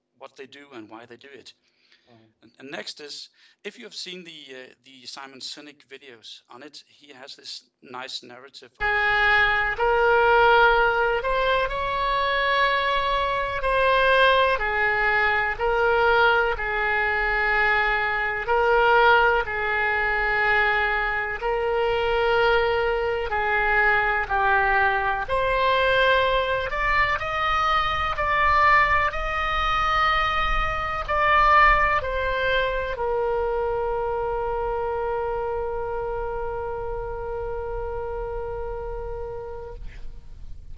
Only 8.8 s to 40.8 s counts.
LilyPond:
\new Staff \with { instrumentName = "oboe" } { \time 4/4 \tempo 4 = 62 gis'4 ais'4. c''8 cis''4~ | cis''4 c''4 gis'4 ais'4 | gis'2 ais'4 gis'4~ | gis'4 ais'2 gis'4 |
g'4 c''4. d''8 dis''4 | d''4 dis''2 d''4 | c''4 ais'2.~ | ais'1 | }